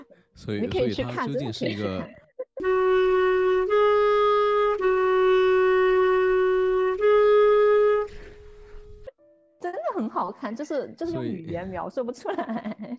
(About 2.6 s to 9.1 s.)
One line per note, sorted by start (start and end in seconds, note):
2.60 3.67 F#4
3.67 4.76 G#4
4.78 6.96 F#4
6.97 8.06 G#4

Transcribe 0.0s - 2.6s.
所以你可以去看，究竟是一个。